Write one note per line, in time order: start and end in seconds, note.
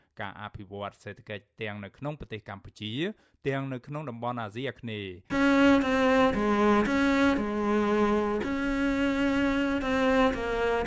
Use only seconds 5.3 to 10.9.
5.30 5.81 C#4
5.81 6.33 C4
6.33 6.85 G#3
6.86 7.37 C#4
7.37 8.40 G#3
8.43 9.81 C#4
9.81 10.33 C4
10.34 10.85 A#3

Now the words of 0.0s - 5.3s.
ការអភិវឌ្ឍសេដ្ឋកិច្ចទាំងនៅក្នុងប្រទេសកម្ពុជាទាំងនៅក្នុងតំបន់អាស៊ីអាគ្នេយ៍